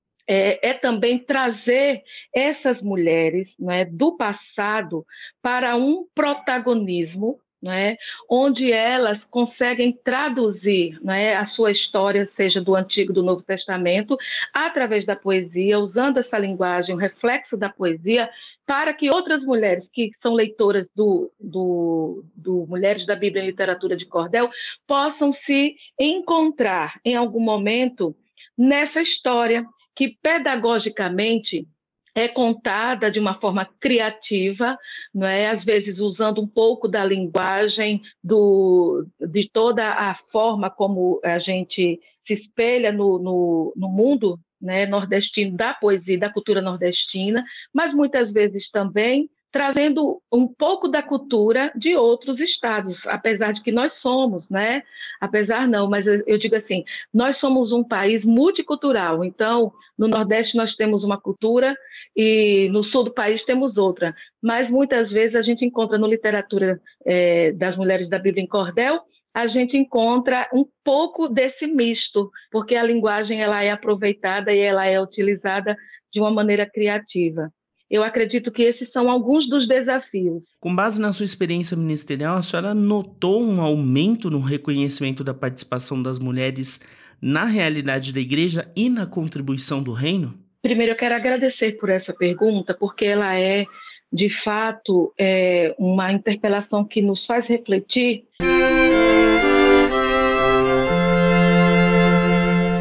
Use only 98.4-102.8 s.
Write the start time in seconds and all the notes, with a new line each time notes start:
98.40 C4 F4 C5 G5
98.68 E4
98.91 A3 F5
99.39 B3 D4 G4
99.88 C4 G4 C5 E5
100.38 C3
100.64 F5
100.86 F3 A4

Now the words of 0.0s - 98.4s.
é, é, também trazer essas mulheres né, do passado para um protagonismo né, onde elas conseguem traduzir né, a sua história, seja do Antigo do Novo Testamento, através da poesia, usando essa linguagem, o reflexo da poesia, para que outras mulheres que são leitoras do, do, do Mulheres da Bíblia em Literatura de Cordel possam se encontrar em algum momento nessa história que pedagogicamente é contada de uma forma criativa, não é? Às vezes usando um pouco da linguagem do, de toda a forma como a gente se espelha no, no, no mundo né, nordestino da poesia, da cultura nordestina, mas muitas vezes também trazendo um pouco da cultura de outros estados, apesar de que nós somos, né? Apesar não, mas eu digo assim, nós somos um país multicultural. Então, no Nordeste nós temos uma cultura e no sul do país temos outra. Mas muitas vezes a gente encontra no literatura é, das mulheres da Bíblia em cordel a gente encontra um pouco desse misto, porque a linguagem ela é aproveitada e ela é utilizada de uma maneira criativa. Eu acredito que esses são alguns dos desafios. Com base na sua experiência ministerial, a senhora notou um aumento no reconhecimento da participação das mulheres na realidade da igreja e na contribuição do reino? Primeiro, eu quero agradecer por essa pergunta, porque ela é, de fato, é uma interpelação que nos faz refletir